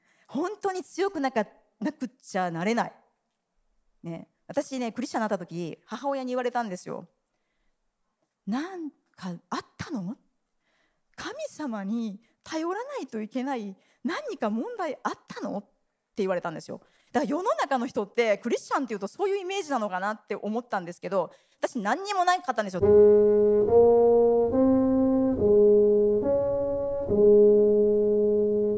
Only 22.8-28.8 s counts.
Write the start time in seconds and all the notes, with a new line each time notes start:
22.80 G#3
23.67 A#3
24.51 C4
25.38 G#3
26.22 C#4
27.09 G#3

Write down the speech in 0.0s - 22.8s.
本当に強くなかなくちゃなれない、ね、私ねクリスチャンになった時母親に言われたんですよ。なんかあったの？神様に頼らないといけない何か問題あったの？って言われたんですよ。だから世の中の人ってクリスチャンっていうとそういうイメージなのかなって思ったんですけど私何にもなかったんですよ。